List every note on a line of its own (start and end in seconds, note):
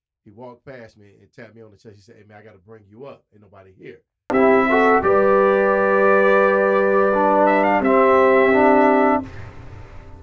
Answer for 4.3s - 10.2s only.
4.30 5.01 C4
4.30 4.69 E4
4.30 4.65 G4
4.30 5.02 E5
4.69 5.03 F#4
4.69 5.04 A4
5.03 7.80 G3
5.03 7.12 G4
5.03 7.80 B4
5.03 7.46 D5
7.13 7.83 D4
7.46 7.63 E5
7.63 7.81 F5
7.80 9.20 C4
7.80 8.53 C4
7.80 9.19 G4
7.80 9.23 E5
8.53 9.22 D4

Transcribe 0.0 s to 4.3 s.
he walked past me and tapped me on the chest. He said, "Hey man, I got to bring you up. Ain't nobody here."